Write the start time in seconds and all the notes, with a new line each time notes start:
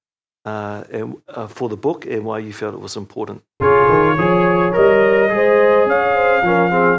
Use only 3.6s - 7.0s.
3.60 C#3 F4 G#4 C#5
3.89 D#3
4.17 F3 G#4 C#5
4.72 G3 A#4 D#5
5.29 G#3 G#4 C5
5.86 C#4 C#5 F5
6.14 C5
6.41 F3 C#4 A#4
6.70 C4 G#4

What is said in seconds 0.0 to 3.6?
uh, and, uh, for the book and why you felt it was important